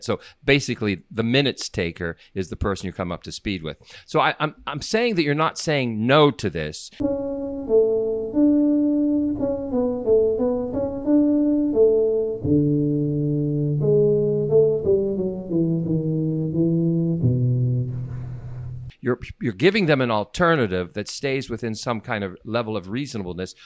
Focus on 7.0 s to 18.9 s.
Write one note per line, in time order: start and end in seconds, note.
7.00 7.67 C#4
7.67 8.33 A3
8.33 9.35 D4
9.39 9.71 C#4
9.71 10.04 B3
10.04 10.38 A3
10.38 10.72 B3
10.73 11.04 C#4
11.04 11.73 D4
11.73 12.41 A3
12.43 13.80 D3
13.81 14.49 G#3
14.49 14.83 A3
14.84 15.16 G3
15.16 15.49 F#3
15.49 15.83 E3
15.85 16.52 D#3
16.52 17.21 E3
17.22 17.90 B2